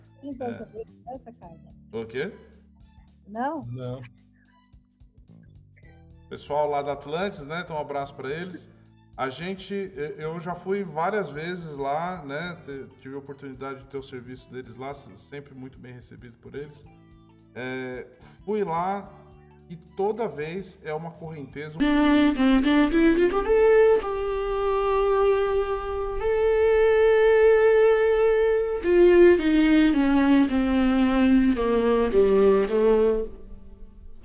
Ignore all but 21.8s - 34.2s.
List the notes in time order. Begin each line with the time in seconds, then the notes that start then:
21.80 D4
22.35 C4
22.64 D4
22.91 E4
23.16 F4
23.31 G4
23.45 A4
24.02 G4
26.20 A4
28.84 F4
29.39 D#4
29.93 C#4
30.48 C4
31.56 A#3
32.12 G3
32.69 A3